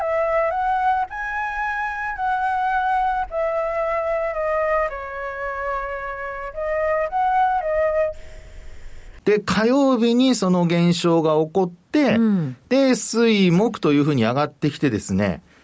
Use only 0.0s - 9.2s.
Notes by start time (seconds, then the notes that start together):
0.00 E5
0.50 F#5
1.09 G#5
2.15 F#5
3.30 E5
4.34 D#5
4.89 C#5
6.53 D#5
7.09 F#5
7.60 D#5